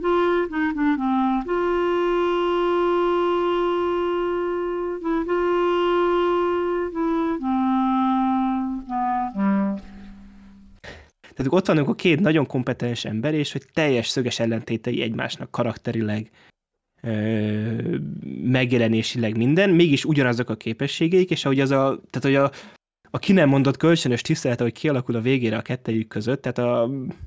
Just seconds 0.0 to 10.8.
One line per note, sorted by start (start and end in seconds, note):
0.00 0.48 F4
0.48 0.72 D#4
0.74 0.96 D4
0.96 1.44 C4
1.45 5.01 F4
5.01 5.25 E4
5.25 6.91 F4
6.91 7.39 E4
7.39 8.81 C4
8.86 9.31 B3
9.31 9.79 G3